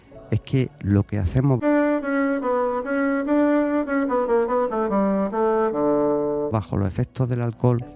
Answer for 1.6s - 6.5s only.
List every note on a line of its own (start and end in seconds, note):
1.61 2.01 D4
2.01 2.41 C#4
2.41 2.82 B3
2.83 3.25 C#4
3.25 3.85 D4
3.85 4.06 C#4
4.08 4.27 B3
4.27 4.47 A#3
4.47 4.67 B3
4.70 4.89 A3
4.89 5.30 G3
5.31 5.71 A3
5.71 6.51 D3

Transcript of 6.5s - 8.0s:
bajo los efectos del alcohol